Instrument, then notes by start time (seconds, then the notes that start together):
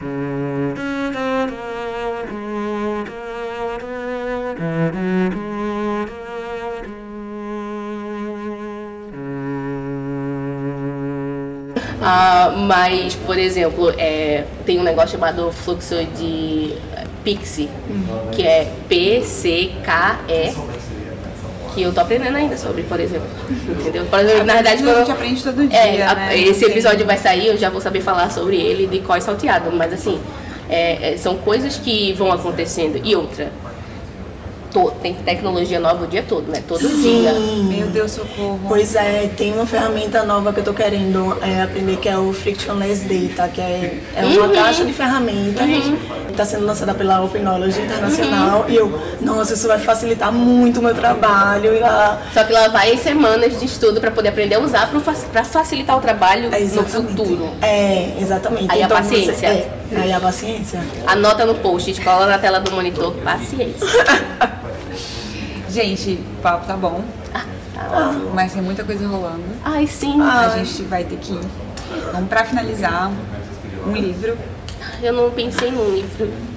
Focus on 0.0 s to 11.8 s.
cello
0.01 C#3
0.76 C#4
1.13 C4
1.48 A#3
2.30 G#3
3.07 A#3
3.80 B3
4.58 E3
4.93 F#3
5.33 G#3
6.07 A#3
6.85 G#3
9.12 C#3